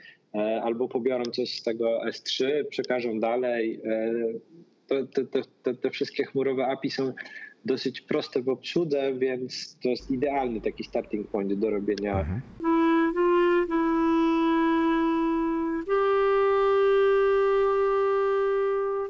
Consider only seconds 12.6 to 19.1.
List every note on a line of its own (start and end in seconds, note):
12.60 13.12 E4
13.12 13.66 F4
13.67 15.83 E4
15.86 19.10 G4